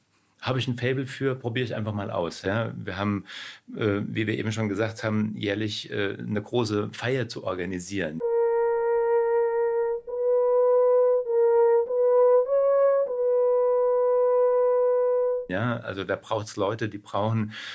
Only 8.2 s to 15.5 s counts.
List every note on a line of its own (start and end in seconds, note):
8.20 10.02 A#4
10.07 11.25 B4
11.25 11.86 A#4
11.86 12.45 B4
12.45 13.06 C#5
13.07 15.49 B4